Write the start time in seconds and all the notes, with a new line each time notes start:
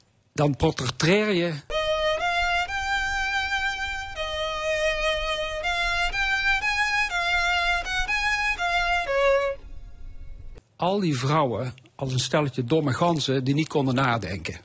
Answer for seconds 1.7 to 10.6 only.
1.70 D#5
2.19 F5
2.67 G5
4.15 D#5
5.62 F5
6.12 G5
6.61 G#5
7.09 F5
7.85 F#5
8.07 G#5
8.57 F5
9.06 C#5